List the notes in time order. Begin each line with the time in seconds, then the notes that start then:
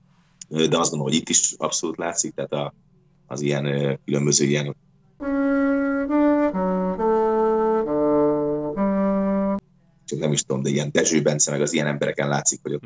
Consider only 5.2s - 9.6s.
5.20 C#4
6.08 D4
6.52 F#3
6.96 A3
7.84 D3
8.75 G3